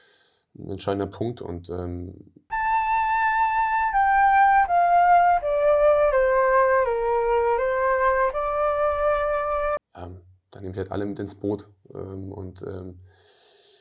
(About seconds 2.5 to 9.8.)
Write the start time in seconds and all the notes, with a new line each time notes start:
2.50 A5
3.93 G5
4.67 F5
5.41 D5
6.12 C5
6.85 A#4
7.58 C5
8.32 D5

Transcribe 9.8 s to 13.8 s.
ja, dann nehme ich halt alle mit ins Boot. Ähm, und ähm,